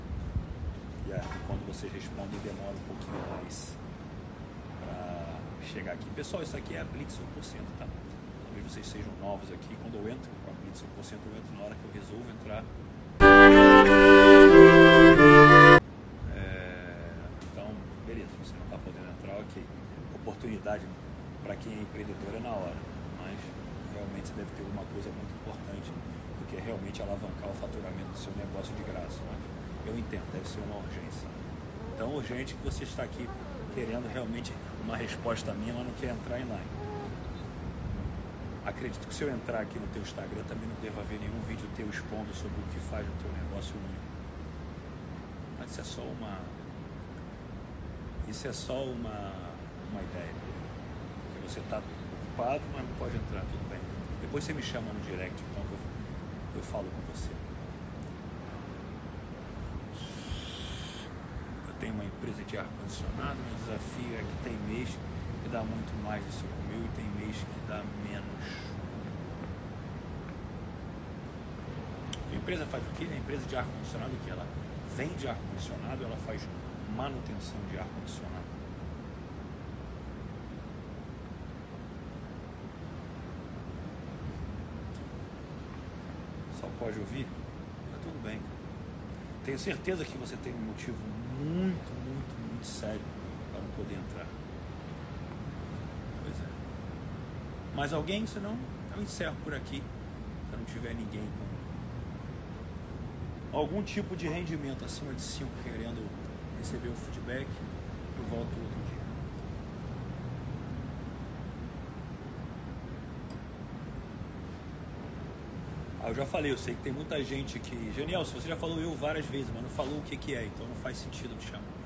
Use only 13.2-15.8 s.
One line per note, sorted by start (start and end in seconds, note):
13.20 14.49 G3
13.20 13.52 B3
13.20 13.86 D4
13.20 13.51 G4
13.52 13.86 C4
13.52 13.85 A4
13.86 14.49 D4
13.86 15.18 G4
13.86 14.51 B4
14.49 15.15 E3
14.49 15.14 E4
14.49 15.17 C5
15.14 15.78 D3
15.14 15.78 F4
15.14 15.48 A4
15.14 15.78 D5
15.48 15.78 B4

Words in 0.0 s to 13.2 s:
E aí, quando vocês respondem, demora um pouquinho mais chegar aqui. Pessoal, isso aqui é a Blitz 1%, tá? Talvez vocês sejam novos aqui. Quando eu entro com a Blitz 1%, eu entro na hora que eu resolvo entrar.